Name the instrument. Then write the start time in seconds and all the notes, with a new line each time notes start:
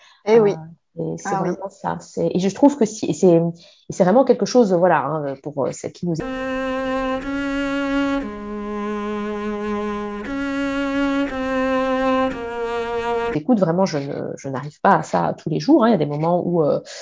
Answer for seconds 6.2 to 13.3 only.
cello
6.20 C4
7.22 C#4
8.22 G#3
10.26 C#4
11.29 C4
12.31 A#3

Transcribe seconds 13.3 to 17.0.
écoutent, vraiment, je, je n'arrive pas à ça tous les jours. Hein. Il y a des moments où euh,